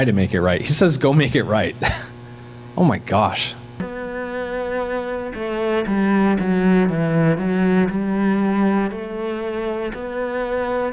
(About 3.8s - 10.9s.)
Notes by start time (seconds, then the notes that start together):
3.80 B3
5.34 A3
5.86 G3
6.39 F#3
6.89 E3
7.37 F#3
7.90 G3
8.91 A3
9.93 B3